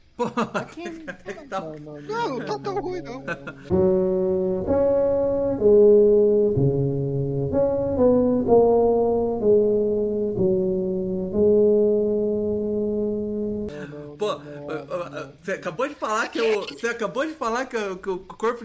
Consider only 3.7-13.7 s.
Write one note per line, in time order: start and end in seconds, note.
3.70 4.65 F#3
4.67 5.58 C#4
5.58 6.54 G#3
6.56 7.51 C#3
7.51 7.97 C#4
7.97 8.44 B3
8.47 9.40 A#3
9.40 10.35 G#3
10.37 11.32 F#3
11.32 13.69 G#3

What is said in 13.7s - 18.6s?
Pô, você acabou de falar que o, você acabou de falar que, o- que o corpo